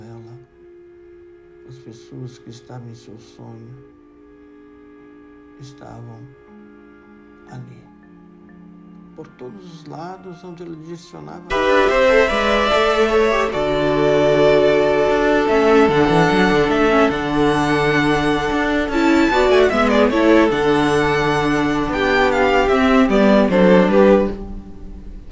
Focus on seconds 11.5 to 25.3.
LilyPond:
<<
  \new Staff \with { instrumentName = "violin" } { \time 4/4 \tempo 4 = 150 e''1~ | e''4 d''2.~ | d''2 e''4 fis''4~ | fis''4 e''4 fis''2~ |
fis''2~ fis''8 a''4. | gis''16 fis''16 e''8 d''8 cis''4 fis''4.~ | fis''2 g''4 f''4 | e''4 d''4 c''4 b'4 | }
  \new Staff \with { instrumentName = "violin" } { \time 4/4 b'4 c''4 d''2 | cis''4 a'2.~ | a'1~ | a'1~ |
a'2.~ a'8 d''8~ | d''8 e''8 gis'8 a'2~ a'8~ | a'2 g'2~ | g'2 a'4 g'4 | }
  \new Staff \with { instrumentName = "viola" } { \time 4/4 g'4. a'8 b'4 a'4~ | a'8 g'8 fis'2.~ | fis'2 cis'4 d'4~ | d'4. cis'8 d'2~ |
d'2~ d'8 e'4 fis'8~ | fis'8 b4 e'4 d'4.~ | d'1 | c'4 b4 d'2 | }
  \new Staff \with { instrumentName = "cello" } { \time 4/4 dis'8 d'8 c'4 gis4 a4~ | a4 d2.~ | d4 d'4 a4 d8 e8 | fis8 d8 a4 d2~ |
d4. d'4 cis'4 b8 | a8 gis4 a4 d4.~ | d2 b2 | c'4 g4 fis4 g4 | }
>>